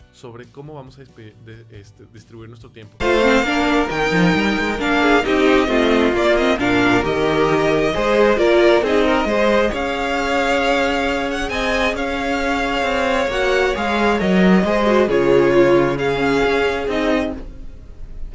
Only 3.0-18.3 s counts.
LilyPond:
<<
  \new Staff \with { instrumentName = "violin" } { \time 4/4 \tempo 4 = 134 f''2 g''2 | f''4 dis''2 d''8 dis''8 | f''4 dis''2. | d''4 dis''2 f''4~ |
f''2~ f''8 fis''8 gis''4 | f''2. fis''4 | f''4 dis''2 cis''4~ | cis''4 f''2 dis''4 | }
  \new Staff \with { instrumentName = "violin" } { \time 4/4 c''4 ais'2.~ | ais'8 gis'8 g'4 f'2 | ais'2. c''4 | ais'4 gis'8 ais'8 c''4 cis''4~ |
cis''2. dis''4 | cis''1~ | cis''2 c''4 gis'4 | f'4 gis'2. | }
  \new Staff \with { instrumentName = "viola" } { \time 4/4 f'8 c'8 d'4 dis'2 | d'4 dis'4 c'4 ais8 c'8 | d'4 g'2 gis'4 | f'4 dis'4 gis'2~ |
gis'1~ | gis'2. fis'4 | gis'4 ais'4 gis'8 fis'8 f'4~ | f'4 cis'2 dis'4 | }
  \new Staff \with { instrumentName = "cello" } { \time 4/4 a4 ais4 dis8 f8 g8 gis8 | ais4 c'4 a4 ais4 | ais,4 dis2 gis4 | ais4 c'4 gis4 cis'4~ |
cis'2. c'4 | cis'2 c'4 ais4 | gis4 fis4 gis4 cis4~ | cis2 cis'4 c'4 | }
>>